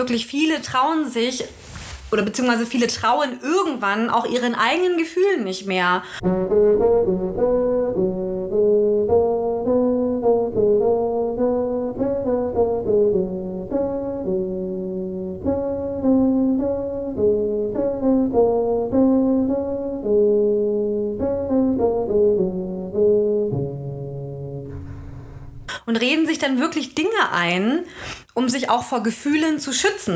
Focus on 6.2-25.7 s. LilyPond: \new Staff \with { instrumentName = "tuba" } { \time 4/4 \tempo 4 = 104 fis8 gis8 ais8 fis8 b4 fis4 | gis4 ais4 b4 ais8 gis8 | ais4 b4 cis'8 b8 ais8 gis8 | fis4 cis'4 fis2 |
cis'4 c'4 cis'4 gis4 | cis'8 c'8 ais4 c'4 cis'4 | gis2 cis'8 c'8 ais8 gis8 | fis4 gis4 cis2 | }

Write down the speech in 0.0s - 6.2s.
Wirklich viele trauen sich oder beziehungsweise viele trauen irgendwann auch ihren eigenen Gefühlen nicht mehr